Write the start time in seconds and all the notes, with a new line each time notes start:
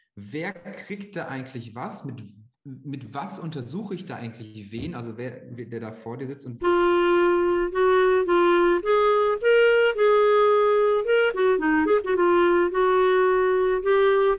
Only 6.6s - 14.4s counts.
6.61 F4
7.72 F#4
8.25 F4
8.82 G#4
9.41 A#4
9.95 G#4
11.04 A#4
11.34 F#4
11.58 D#4
11.86 G#4
12.03 F#4
12.16 F4
12.70 F#4
13.82 G4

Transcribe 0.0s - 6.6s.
Wer kriegt da eigentlich was? Mit mit was untersuche ich da eigentlich wen, also wer, der da vor dir sitzt und